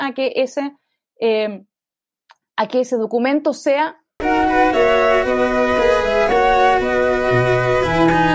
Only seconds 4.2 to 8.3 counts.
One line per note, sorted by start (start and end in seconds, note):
4.20 4.72 D#4
4.20 5.76 F#4
4.20 4.47 A#4
4.20 4.73 F#5
4.48 4.72 B4
4.72 5.25 A#3
4.72 5.24 C#5
4.72 5.24 E5
5.24 5.76 B3
5.24 6.27 B4
5.24 6.03 D#5
5.77 6.01 A#3
5.77 6.30 G#4
6.01 6.27 G#3
6.01 6.28 E5
6.27 6.80 A#3
6.27 7.82 F#4
6.27 6.79 C#5
6.27 6.79 F#5
6.80 7.30 B3
6.80 8.35 B4
6.80 7.84 D#5
7.30 7.82 B2
7.82 8.34 E3
7.82 8.08 E4
7.82 8.35 G#5
8.11 8.35 D#4